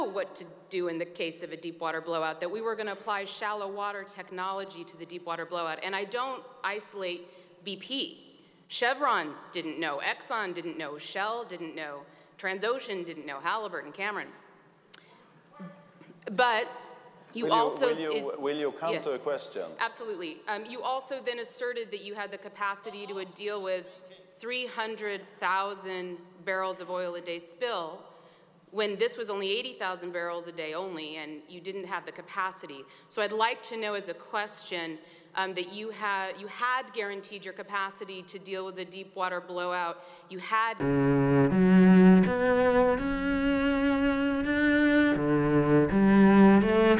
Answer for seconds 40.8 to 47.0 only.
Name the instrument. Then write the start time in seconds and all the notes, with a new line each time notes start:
cello
40.80 C#3
41.50 F#3
42.26 B3
42.98 C#4
44.44 D4
45.15 D3
45.91 G3
46.62 A3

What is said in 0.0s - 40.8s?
what to do in the case of a Deepwater blowout, that we were going to apply shallow water technology to the Deepwater blowout. And I don't isolate BP. Chevron didn't know, Exxon didn't know, Shell didn't know, Transocean didn't know, Halliburton, Cameron. But you will also you, will you, it, will you come yeah, to a question? Absolutely. Um, you also then asserted that you had the capacity to deal with 300,000 barrels of oil a day spill when this was only 80,000 barrels a day only, and you didn't have the capacity. So I'd like to know as a question um, that you had, you had guaranteed your capacity to deal with the deep water blowout. You had